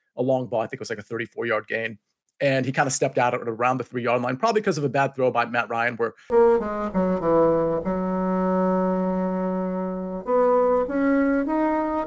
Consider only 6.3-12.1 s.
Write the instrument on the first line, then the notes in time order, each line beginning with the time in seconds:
bassoon
6.30 A#3
6.59 G#3
6.93 F#3
7.20 E3
7.84 F#3
10.24 B3
10.88 C#4
11.46 D#4